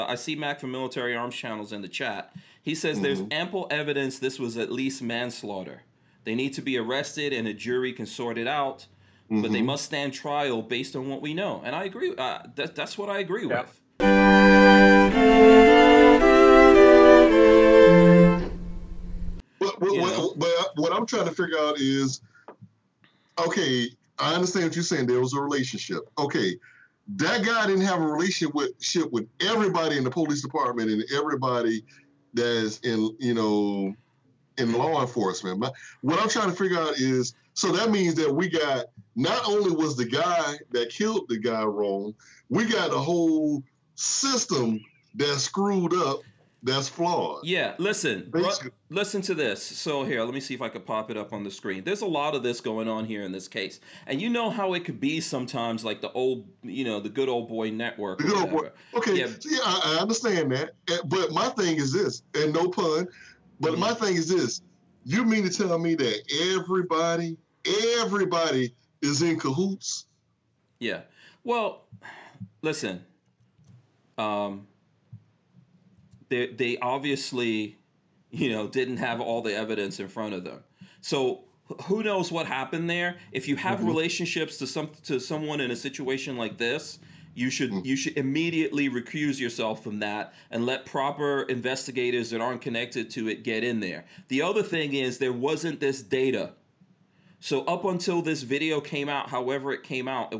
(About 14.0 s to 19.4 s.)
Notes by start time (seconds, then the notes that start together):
14.00 G3 D4 B4 G5
15.12 A3 C4 A4 F5
15.66 B3 D4
16.19 C4 E4 G4 E5
16.74 B3 D5
17.27 A3 A4 C5
17.86 F3